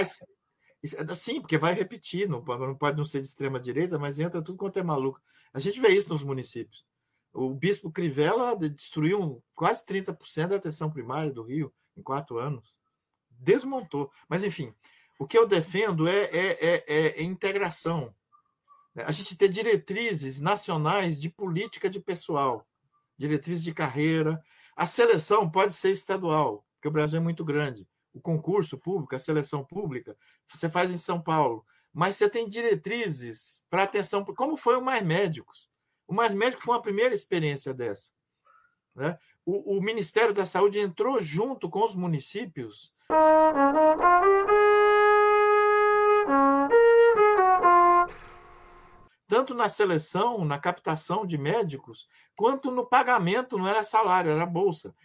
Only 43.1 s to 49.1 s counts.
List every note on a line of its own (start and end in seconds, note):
43.10 43.54 D#4
43.54 43.73 C#4
43.73 43.96 D#4
44.02 44.21 F4
44.21 44.44 G4
44.47 46.27 G#4
46.27 46.70 C#4
46.70 47.15 A#4
47.15 47.37 G#4
47.37 47.59 F#4
47.62 48.07 F4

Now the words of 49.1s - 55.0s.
tanto na seleção, na captação de médicos, quanto no pagamento, não era salário, era bolsa,